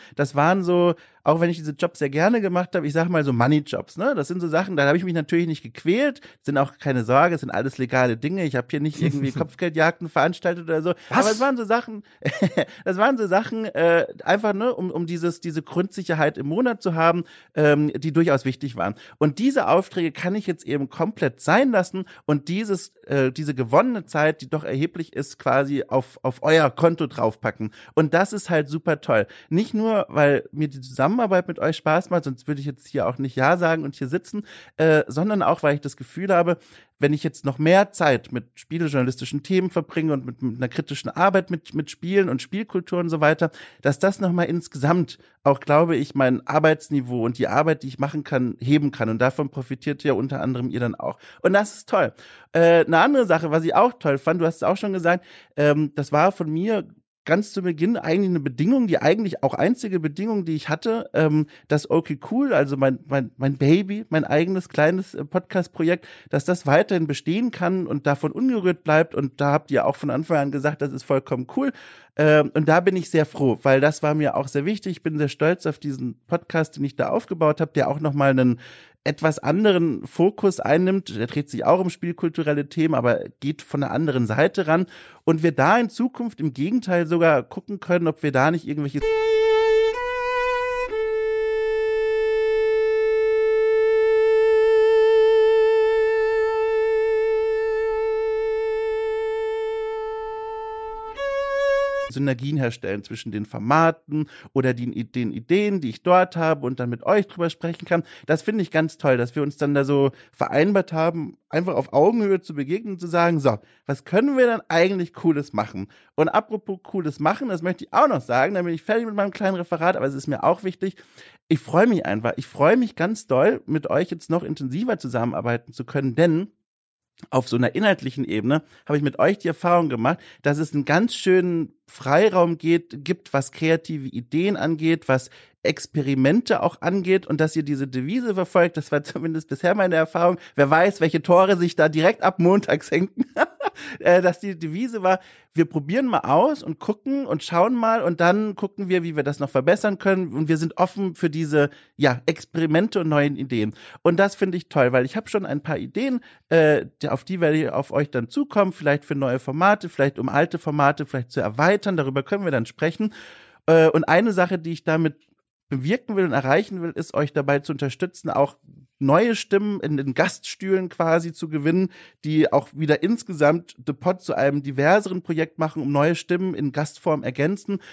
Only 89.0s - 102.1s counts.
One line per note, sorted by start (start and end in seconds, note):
89.01 89.93 A4
89.93 90.88 B4
90.90 101.14 A4
101.16 102.10 C#5